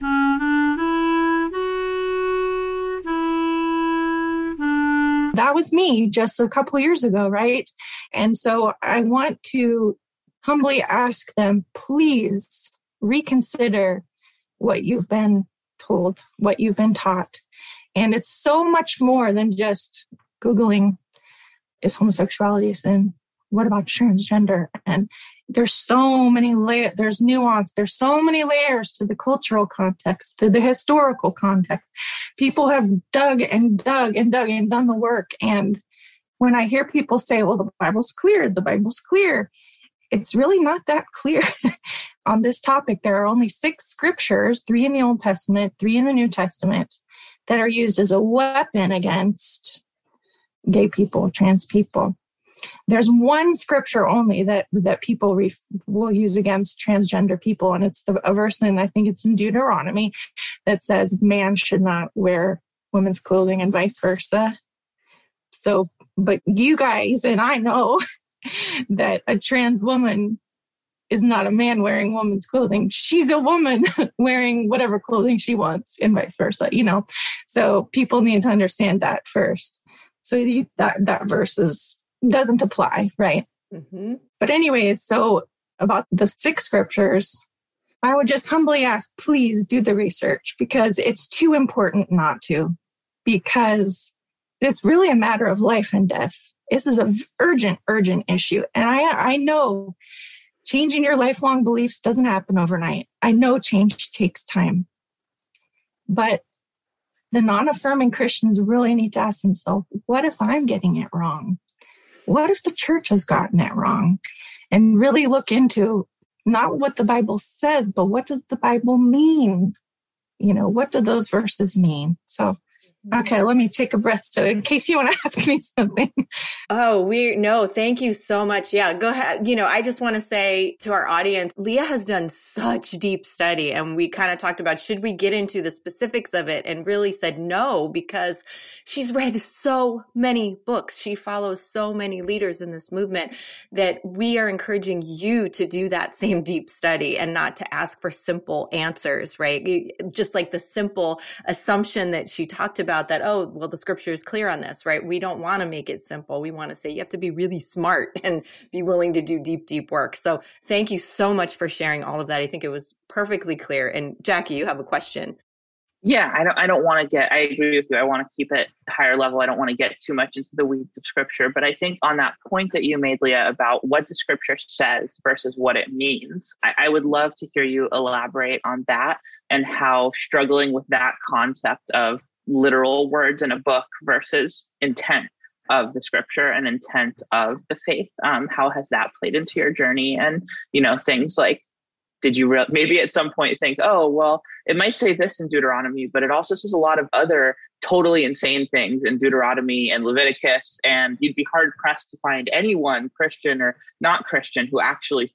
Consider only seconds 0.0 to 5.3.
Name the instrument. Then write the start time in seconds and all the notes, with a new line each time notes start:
clarinet
0.01 C#4
0.38 D4
0.76 E4
1.50 F#4
3.04 E4
4.56 D4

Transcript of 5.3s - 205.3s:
that was me just a couple years ago, right? And so I want to humbly ask them, please reconsider what you've been told, what you've been taught and it's so much more than just Googling is homosexuality a sin? What about transgender? And there's so many layers, there's nuance, there's so many layers to the cultural context, to the historical context. People have dug and dug and dug and done the work. And when I hear people say, well, the Bible's clear, the Bible's clear, it's really not that clear on this topic. There are only six scriptures, three in the Old Testament, three in the New Testament, that are used as a weapon against gay people, trans people. There's one scripture only that that people ref, will use against transgender people, and it's the, a verse, and I think it's in Deuteronomy that says man should not wear women's clothing and vice versa. So, but you guys and I know that a trans woman is not a man wearing woman's clothing. She's a woman wearing whatever clothing she wants and vice versa, you know? So people need to understand that first. So that, that verse is, doesn't apply, right? Mm-hmm. But anyways, so about the six scriptures, I would just humbly ask, please do the research because it's too important not to, because it's really a matter of life and death. This is an urgent, urgent issue. And I, I know Changing your lifelong beliefs doesn't happen overnight. I know change takes time. But the non affirming Christians really need to ask themselves what if I'm getting it wrong? What if the church has gotten it wrong? And really look into not what the Bible says, but what does the Bible mean? You know, what do those verses mean? So Okay, let me take a breath. So, in case you want to ask me something. Oh, we no, thank you so much. Yeah, go ahead. You know, I just want to say to our audience, Leah has done such deep study, and we kind of talked about should we get into the specifics of it, and really said no because she's read so many books. She follows so many leaders in this movement that we are encouraging you to do that same deep study and not to ask for simple answers, right? Just like the simple assumption that she talked about about that, oh, well, the scripture is clear on this, right? We don't want to make it simple. We want to say you have to be really smart and be willing to do deep, deep work. So thank you so much for sharing all of that. I think it was perfectly clear. And Jackie, you have a question. Yeah, I don't I don't want to get I agree with you. I want to keep it higher level. I don't want to get too much into the weeds of scripture, but I think on that point that you made, Leah, about what the scripture says versus what it means, I, I would love to hear you elaborate on that and how struggling with that concept of literal words in a book versus intent of the scripture and intent of the faith. Um, how has that played into your journey? And you know things like did you re- maybe at some point think oh well it might say this in deuteronomy but it also says a lot of other totally insane things in deuteronomy and leviticus and you'd be hard pressed to find anyone christian or not christian who actually